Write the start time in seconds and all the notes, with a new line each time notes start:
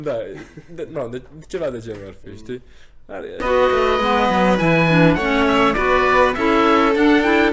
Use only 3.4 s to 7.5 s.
3.40 B3 F#4 B4 D#5
3.70 A3
3.99 G#3 B3
4.29 F#3
4.57 E3 E4 G#5
4.89 D4
5.14 A3 C#5 F#5
5.20 C#4
5.47 E5
5.73 B3 F#4 B4 D5
6.34 C#4 E4 A4 E5
6.92 D4 F#5
7.22 E4 G5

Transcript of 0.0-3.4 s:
Da, de, no, de, ceva de genul ar fi, știi? Ar,